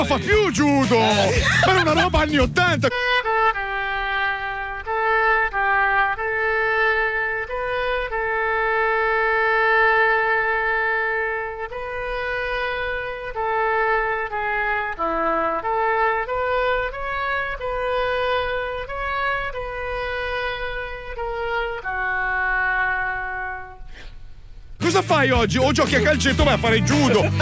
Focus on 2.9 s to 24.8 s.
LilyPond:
\new Staff \with { instrumentName = "oboe" } { \time 4/4 \tempo 4 = 92 b'8 a'8 g'2 a'4 | g'4 a'2 b'4 | a'1~ | a'4. b'2~ b'8 |
a'4. gis'4 e'4 a'8~ | a'8 b'4 cis''4 b'4.~ | b'8 cis''4 b'2~ b'8 | ais'4 fis'2. | }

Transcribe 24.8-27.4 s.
cosa fai oggi? O giochi a calcetto vai a fare judo?